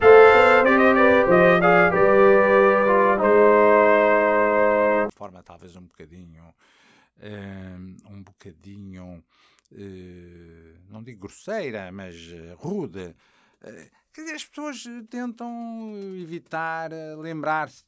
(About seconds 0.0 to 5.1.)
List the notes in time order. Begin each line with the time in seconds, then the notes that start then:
0.01 A3 A4 C5 F5
0.33 B3
0.62 C4 G4 D5
0.78 D#5
0.95 B4 D5
1.26 F3 C5 D#5
1.60 G#4 D5 F5
1.90 G3 G4 B4 D5
2.87 F4
3.17 G#3 D#4 C5